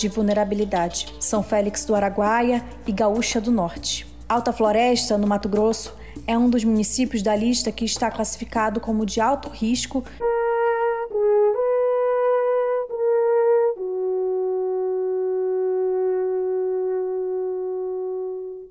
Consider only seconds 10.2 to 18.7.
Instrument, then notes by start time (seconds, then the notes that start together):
horn
10.20 A#4
11.10 G#4
11.54 B4
12.89 A#4
13.76 F#4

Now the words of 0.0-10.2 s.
de vulnerabilidade: São Félix do Araguaia e Gaúcha do Norte. Alta Floresta, no Mato Grosso, é um dos municípios da lista que está classificado como de alto risco